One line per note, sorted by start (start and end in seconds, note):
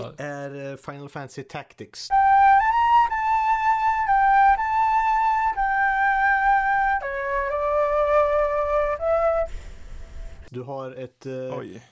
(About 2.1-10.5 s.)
2.10 2.59 G5
2.59 2.71 A5
2.71 3.07 A#5
3.09 4.07 A5
4.07 4.56 G5
4.56 5.55 A5
5.55 7.01 G5
7.01 7.49 C#5
7.49 8.97 D5
8.98 9.47 E5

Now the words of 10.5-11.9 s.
Du har ett... eh, Oj.